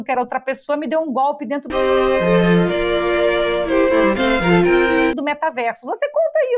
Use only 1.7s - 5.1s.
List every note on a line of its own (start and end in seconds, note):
1.70 2.19 C4
1.70 2.21 G4
1.70 2.44 C5
1.70 2.69 D#5
2.19 2.68 F3
2.19 2.67 A4
2.44 3.67 F4
2.67 3.90 A#3
2.67 3.65 A#4
2.67 3.68 D5
3.65 3.89 E4
3.65 3.90 G4
3.65 4.15 C5
3.90 4.03 A3
3.90 4.15 E4
3.90 4.15 G4
4.03 4.15 G3
4.15 4.40 A3
4.15 4.39 C4
4.15 4.40 C5
4.15 4.64 F5
4.40 4.64 F3
4.40 4.89 F4
4.40 4.50 A#4
4.50 4.62 A4
4.64 5.13 C4
4.64 5.13 A#4
4.64 5.13 G5
4.89 5.13 E4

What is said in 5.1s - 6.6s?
do metaverso". Você conta